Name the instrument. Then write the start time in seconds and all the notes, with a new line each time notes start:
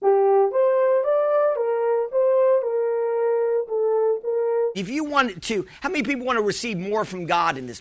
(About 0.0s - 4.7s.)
horn
0.01 G4
0.51 C5
1.04 D5
1.56 A#4
2.11 C5
2.61 A#4
3.68 A4
4.23 A#4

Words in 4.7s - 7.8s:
If you want to, how many people want to receive more from God in this